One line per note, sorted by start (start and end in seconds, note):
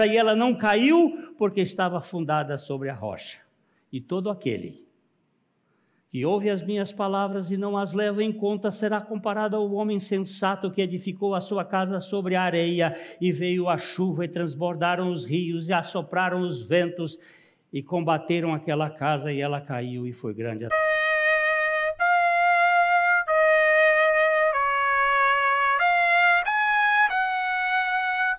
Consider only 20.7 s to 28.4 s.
20.70 21.95 D#5
21.99 23.26 F5
23.26 24.53 D#5
24.53 25.79 C#5
25.79 26.42 F5
26.45 27.09 G#5
27.09 28.37 F#5